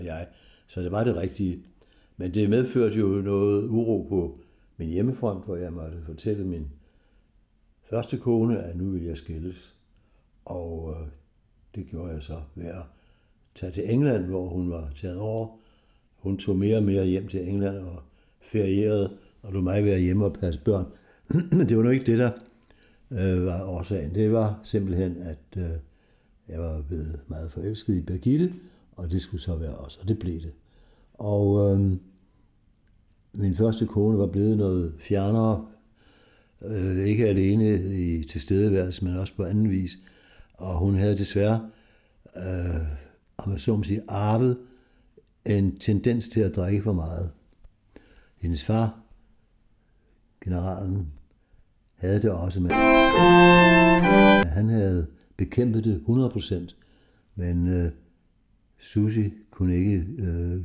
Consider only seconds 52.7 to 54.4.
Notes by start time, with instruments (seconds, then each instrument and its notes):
52.70 double bass C4, horn E4, oboe C5 G5
53.12 double bass F3, horn F4, oboe A5
53.58 horn E4
54.02 double bass G3, horn D4, oboe B4 G5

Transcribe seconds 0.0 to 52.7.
jeg. Så det var det rigtige. Men det medførte jo noget uro på min hjemmefront, hvor jeg måtte fortælle min første kone, at nu vil jeg skilles. Og øh, det gjorde jeg så ved at tage til England, hvor hun var taget over. Hun tog mere og mere hjem til England og ferierede, og du mig være hjemme og passe børn. Men det var nu ikke det, der øh, var årsagen. Det var simpelthen, at øh, jeg var blevet meget forelsket i Birgitte, og det skulle så være os, og det blev det. Og øh, min første kone var blevet noget fjernere, øh, ikke alene i tilstedeværelse, men også på anden vis. Og hun havde desværre, øh, om jeg så må sige, arvet en tendens til at drikke for meget. Hendes far, generalen, havde det også med,